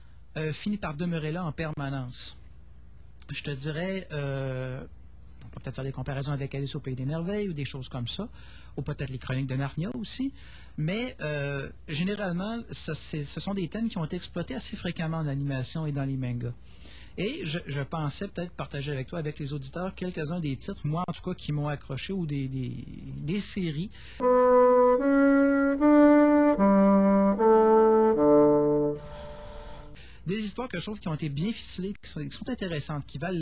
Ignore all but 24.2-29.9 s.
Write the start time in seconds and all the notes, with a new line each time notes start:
24.20 B3
24.98 C#4
25.79 D4
26.57 G3
27.37 A3
28.14 D3